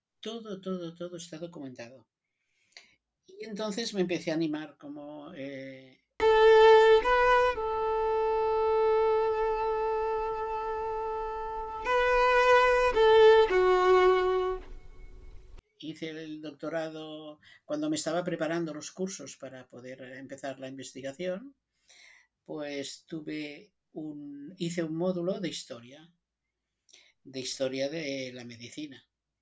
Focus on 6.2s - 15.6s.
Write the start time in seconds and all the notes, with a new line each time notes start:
6.20 A4
7.03 B4
7.55 A4
11.85 B4
12.94 A4
13.49 F#4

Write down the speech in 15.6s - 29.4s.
hice el doctorado, cuando me estaba preparando los cursos para poder empezar la investigación, pues tuve un, hice un módulo de historia, de historia de la medicina.